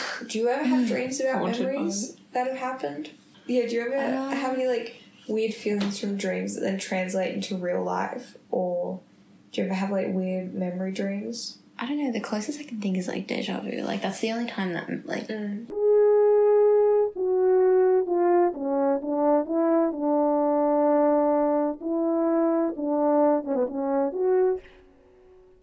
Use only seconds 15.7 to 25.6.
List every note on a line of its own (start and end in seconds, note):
15.70 17.11 G#4
17.15 18.06 F#4
18.06 18.53 F4
18.54 19.01 C#4
19.01 19.45 D4
19.45 19.92 E4
19.92 21.79 D4
21.80 22.74 E4
22.76 23.43 D4
23.43 23.55 C#4
23.55 23.66 B3
23.66 24.12 C#4
24.12 24.59 F#4